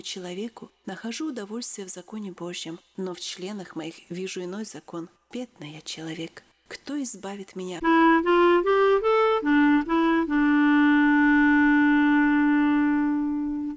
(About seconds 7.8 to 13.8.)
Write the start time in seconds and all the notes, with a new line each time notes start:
7.81 E4
8.23 F4
8.63 G4
9.01 A4
9.42 D4
9.85 E4
10.27 D4